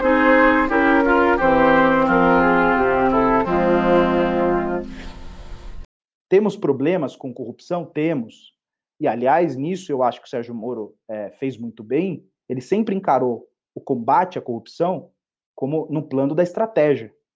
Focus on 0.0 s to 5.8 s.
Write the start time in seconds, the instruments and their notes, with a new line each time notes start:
0.00 bassoon C4, clarinet D#4, oboe G#4, flute C5
0.68 bassoon C#4, clarinet E4, oboe G4, flute A#4
1.04 clarinet F4, oboe F4
1.36 bassoon E3, clarinet C4, oboe G4, flute C5
2.06 bassoon F3, oboe F4, flute A#4
2.40 flute G#4
2.75 bassoon C3, flute G4
3.10 oboe E4, flute A4
3.43 bassoon F3, clarinet G#3, oboe C4, flute F4